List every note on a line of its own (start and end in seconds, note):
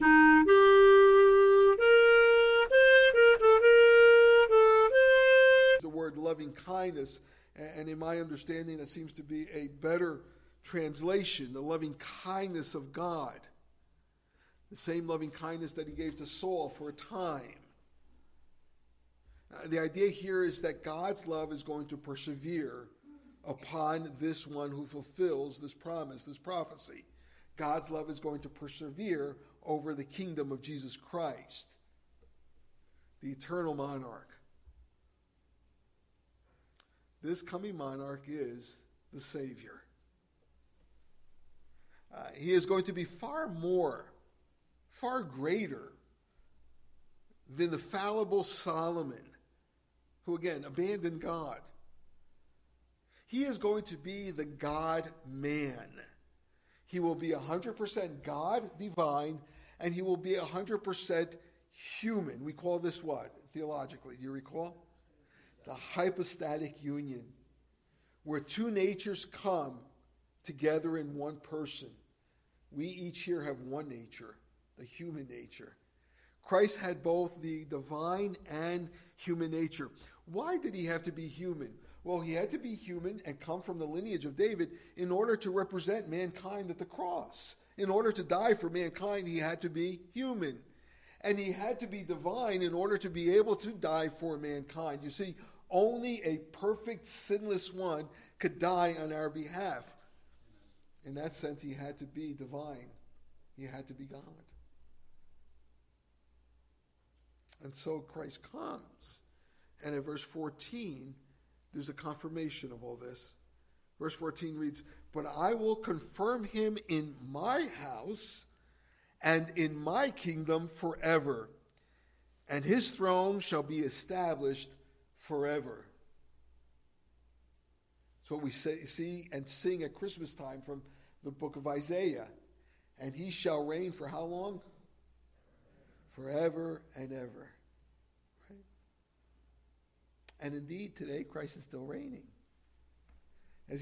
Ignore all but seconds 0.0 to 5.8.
0.00 0.45 D#4
0.45 1.78 G4
1.78 2.67 A#4
2.70 3.13 C5
3.13 3.36 A#4
3.39 3.60 A4
3.60 4.48 A#4
4.48 4.90 A4
4.90 5.80 C5